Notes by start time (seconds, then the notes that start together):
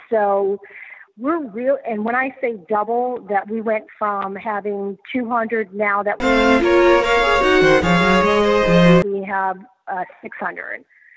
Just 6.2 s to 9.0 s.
6.20 A3 C4 C5 F5
6.59 A#3 F4 A#4 C#5
7.00 A#4 C#5 F5
7.22 G#4
7.39 D#4 F#4 F#5
7.61 D#3 C5
7.82 F3 G#4 C#5 F5
8.00 F#3
8.21 G#3 D#5
8.43 C5
8.67 F3
8.83 F#4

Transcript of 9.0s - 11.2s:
we have uh, 600.